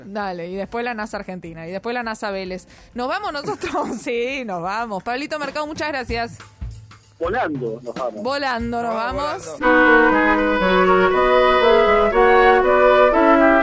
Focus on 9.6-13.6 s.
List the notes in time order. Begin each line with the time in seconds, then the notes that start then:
9.60 B3 D#4 F#4 B4
9.85 A#3
10.10 G#3 G#4
10.37 B4
10.59 F#3 F#4 C#5
10.86 A#4
11.09 B3 B4 D#5
11.59 A#3 G#4 E5
11.86 G#3
12.10 A#3 F#4 C#5 F#5
12.61 B3 B4 D5
13.10 C#4 E4 A4 E5
13.39 G4